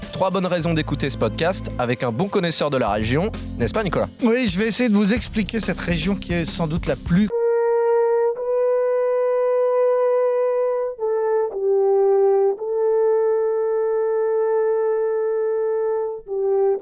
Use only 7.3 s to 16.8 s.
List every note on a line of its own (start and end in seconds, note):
7.30 8.35 A#4
8.36 10.98 B4
10.98 11.51 A4
11.52 12.57 G4
12.57 16.26 A4
16.26 16.79 G4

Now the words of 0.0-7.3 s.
Trois bonnes raisons d'écouter ce podcast avec un bon connaisseur de la région, n'est-ce pas, Nicolas? Oui, je vais essayer de vous expliquer cette région qui est sans doute la plus